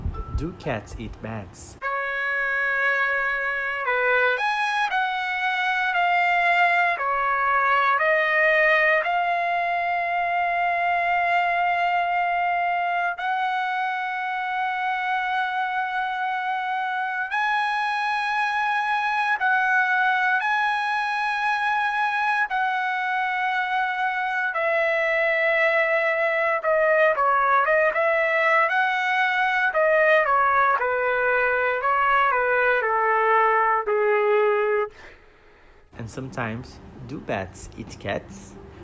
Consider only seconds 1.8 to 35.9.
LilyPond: \new Staff \with { instrumentName = "trumpet" } { \time 4/4 \tempo 4 = 58 cis''2 b'8 gis''8 fis''4 | f''4 cis''4 dis''4 f''4~ | f''2. fis''4~ | fis''2. gis''4~ |
gis''4 fis''4 gis''2 | fis''2 e''2 | dis''8 cis''8 dis''16 e''8. fis''4 dis''8 cis''8 | b'4 cis''8 b'8 a'4 gis'4 | }